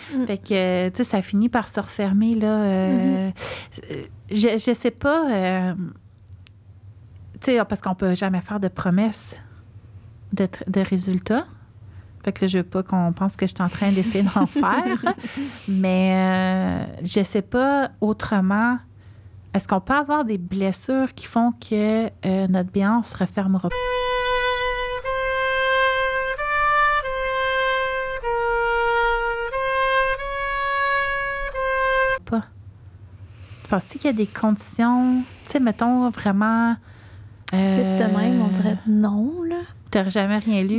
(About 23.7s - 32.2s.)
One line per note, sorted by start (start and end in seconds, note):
23.70 25.01 B4
25.03 26.37 C5
26.37 27.03 D5
27.03 28.20 C5
28.22 29.51 A#4
29.51 30.17 C5
30.17 31.51 C#5
31.53 32.18 C5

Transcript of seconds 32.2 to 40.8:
pas? Tu penses qu'il y a des conditions, tu sais, mettons vraiment. euh, Vite de même, on dirait non, là. T'aurais jamais rien lu?